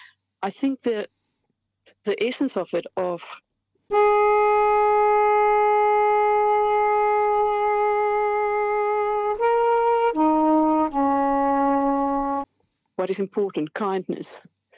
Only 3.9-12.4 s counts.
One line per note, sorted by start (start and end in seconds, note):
3.90 9.36 G#4
9.38 10.12 A#4
10.12 10.88 D#4
10.88 12.44 C#4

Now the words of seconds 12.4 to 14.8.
what is important, kindness,